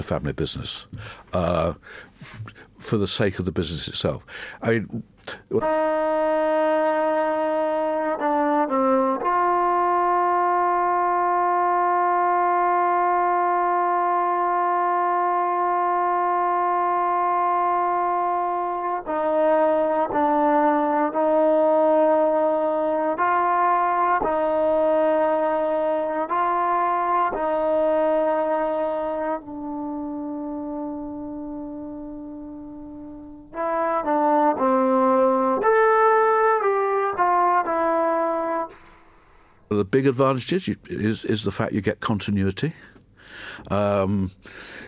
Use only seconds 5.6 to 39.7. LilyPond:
\new Staff \with { instrumentName = "trombone" } { \time 4/4 \tempo 4 = 58 dis'2~ dis'8 d'8 c'8 f'8~ | f'1~ | f'1~ | f'4 dis'4 d'4 dis'4~ |
dis'4 f'4 dis'2 | f'4 dis'2 d'4~ | d'2. e'8 d'8 | c'4 a'4 g'8 f'8 e'4 | }